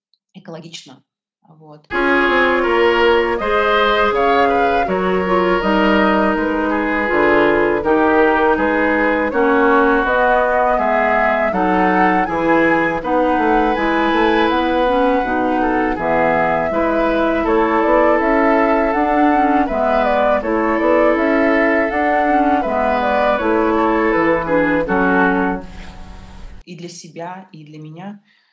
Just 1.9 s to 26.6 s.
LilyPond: <<
  \new Staff \with { instrumentName = "flute" } { \time 4/4 \tempo 4 = 81 cis''2 dis''4 f''4 | cis''4 dis''4 b'2 | ais'4 b'4 cis''4 dis''4 | e''4 fis''4 gis''4 fis''4 |
gis''4 fis''2 e''4~ | e''4 cis''8 d''8 e''4 fis''4 | e''8 d''8 cis''8 d''8 e''4 fis''4 | e''8 d''8 cis''4 b'4 a'4 | }
  \new Staff \with { instrumentName = "oboe" } { \time 4/4 gis'4 ais'4 c''4 cis''8 b'8 | ais'2~ ais'8 gis'4. | g'4 gis'4 fis'2 | gis'4 a'4 gis'4 b'4~ |
b'2~ b'8 a'8 gis'4 | b'4 a'2. | b'4 a'2. | b'4. a'4 gis'8 fis'4 | }
  \new Staff \with { instrumentName = "clarinet" } { \time 4/4 f'2 gis'2 | fis'8 f'8 dis'2 f'4 | dis'2 cis'4 b4~ | b4 dis'4 e'4 dis'4 |
e'4. cis'8 dis'4 b4 | e'2. d'8 cis'8 | b4 e'2 d'8 cis'8 | b4 e'4. d'8 cis'4 | }
  \new Staff \with { instrumentName = "bassoon" } { \time 4/4 cis'8 c'8 ais4 gis4 cis4 | fis4 g4 gis4 d4 | dis4 gis4 ais4 b4 | gis4 fis4 e4 b8 a8 |
gis8 a8 b4 b,4 e4 | gis4 a8 b8 cis'4 d'4 | gis4 a8 b8 cis'4 d'4 | gis4 a4 e4 fis4 | }
>>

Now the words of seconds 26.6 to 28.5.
И для себя, и для меня.